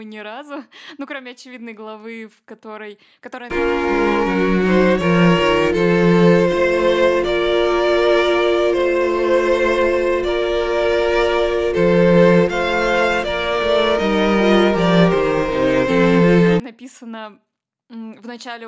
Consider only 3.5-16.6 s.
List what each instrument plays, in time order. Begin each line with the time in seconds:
3.50 cello A#3, viola C#4, violin F4 A#4
3.89 cello G#3
4.25 cello F#3, violin F#4
4.63 viola D#4, violin C5
4.97 cello F3, viola F4, violin A#4 C#5
5.40 cello D#3
5.72 cello F3, violin A4 C5
6.49 cello A3, violin C5
7.24 cello A#3, violin A#4 D5
8.72 cello A3, violin C5
10.23 cello A#3, violin A#4 D5
11.73 cello F3, violin A4 C5
12.48 cello A3, violin C5 F5
13.23 cello A#3, violin A#4 D5
13.62 cello A3
13.98 cello G3, viola D#4, violin D#5
14.38 viola F4
14.73 cello F3, viola G4, violin D5
15.09 cello D#3, violin C5
15.49 cello C3, viola D#4
15.85 cello F3, viola C4, violin A4
16.24 viola F4
16.45 viola D#4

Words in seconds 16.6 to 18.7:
написана вначале